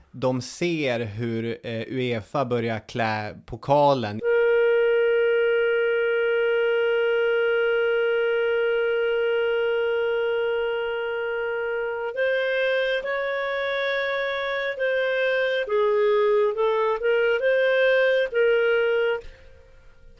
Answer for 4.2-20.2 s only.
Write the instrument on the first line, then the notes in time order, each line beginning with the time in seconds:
clarinet
4.20 A#4
12.14 C5
13.03 C#5
14.77 C5
15.66 G#4
16.54 A4
16.99 A#4
17.40 C5
18.31 A#4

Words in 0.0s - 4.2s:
De ser hur eh, Uefa börjar klä pokalen